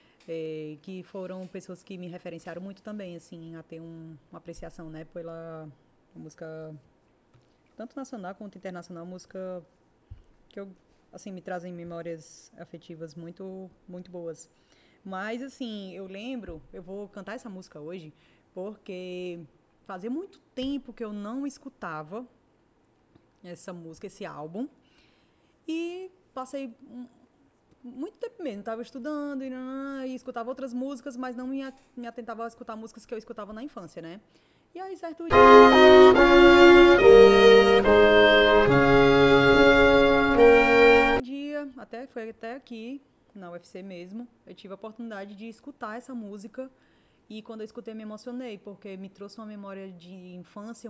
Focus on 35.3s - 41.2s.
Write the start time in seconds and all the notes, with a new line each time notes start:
35.30 C4 F4 G#4 D#5
35.72 D#4 F#4
36.14 C#4 F4 F5
36.97 G3 A#3 A#4 D#5
37.83 G#3 D#4 G#4 C5
38.66 C#3 C#4 F5
39.54 C#4
40.35 A#3 A#4 G5